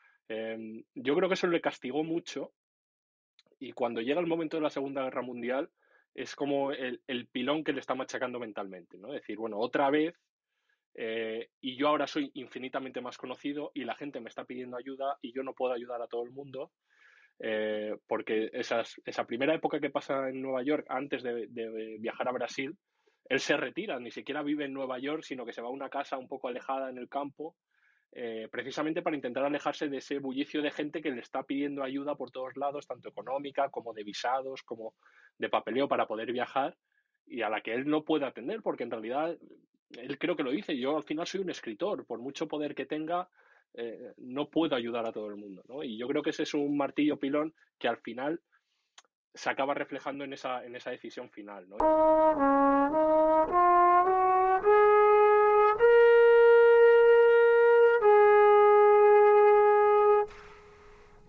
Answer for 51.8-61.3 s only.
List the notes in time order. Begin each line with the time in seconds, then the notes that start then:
51.80 D#4
52.36 C#4
52.91 D#4
53.48 F4
54.05 F#4
54.62 G#4
55.79 A#4
58.01 G#4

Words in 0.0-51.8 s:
Em, yo creo que eso le castigó mucho y cuando llega el momento de la Segunda Guerra Mundial es como el, pilón que le está machacando mentalmente. ¿no? decir, bueno, otra vez eh, y yo ahora soy infinitamente más conocido y la gente me está pidiendo ayuda y yo no puedo ayudar a todo el mundo eh, porque esa primera época que pasa en Nueva York antes de, viajar a Brasil, él se retira, ni siquiera vive en Nueva York, sino que se va a una casa un poco alejada en el campo, eh, precisamente para intentar alejarse de ese bullicio de gente que le está pidiendo ayuda por todos lados, tanto económica como de visados, como de papeleo para poder viajar, y a la que él no puede atender, porque en realidad él creo que lo dice, yo al final soy un escritor, por mucho poder que tenga, eh, no puedo ayudar a todo el mundo. ¿no? Y yo creo que ese es un martillo pilón que al final se acaba reflejando en esa, en esa decisión final, ¿no?